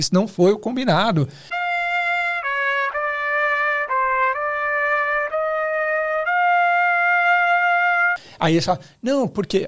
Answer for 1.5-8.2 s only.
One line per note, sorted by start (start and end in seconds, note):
1.50 2.43 F5
2.43 2.90 C#5
2.93 3.88 D5
3.88 4.34 C5
4.34 5.29 D5
5.31 6.25 D#5
6.25 8.16 F5